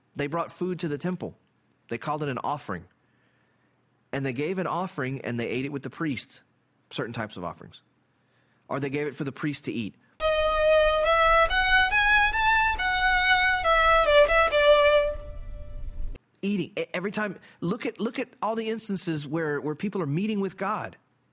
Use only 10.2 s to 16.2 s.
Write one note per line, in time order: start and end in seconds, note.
10.20 11.05 D#5
11.05 11.48 E5
11.49 11.91 F#5
11.91 12.32 G#5
12.32 12.75 A5
12.78 13.63 F#5
13.63 14.05 E5
14.05 14.27 D5
14.28 14.49 E5
14.51 15.16 D5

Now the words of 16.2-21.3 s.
Eating every time. Look at look at all the instances where where people are meeting with God.